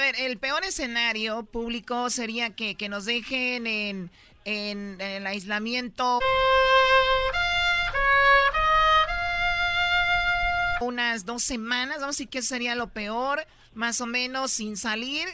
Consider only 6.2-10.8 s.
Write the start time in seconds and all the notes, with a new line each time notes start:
6.20 C5
7.32 F5
7.93 C#5
8.53 D#5
9.07 F5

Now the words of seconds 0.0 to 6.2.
a ver, el peor escenario público sería que, que nos dejen en, en, el aislamiento